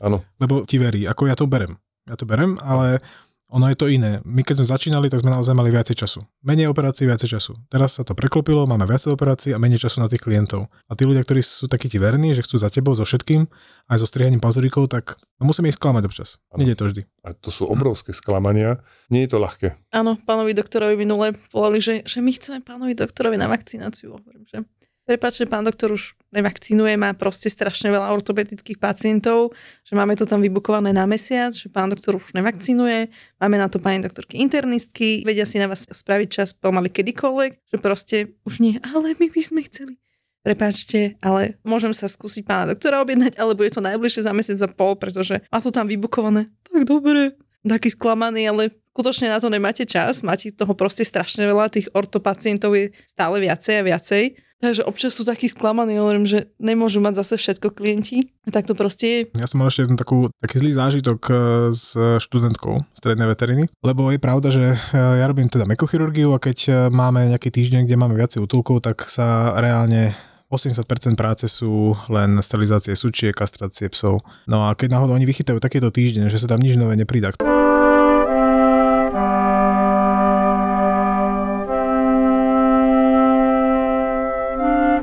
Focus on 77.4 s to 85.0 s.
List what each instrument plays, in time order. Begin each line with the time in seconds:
77.40 bassoon B3, clarinet D4, oboe G4, flute D5
78.25 clarinet C4, bassoon C4, flute E5
79.10 bassoon G3, clarinet B3, flute D5
81.64 bassoon C4, clarinet C4, flute E5
84.57 clarinet D4, flute F5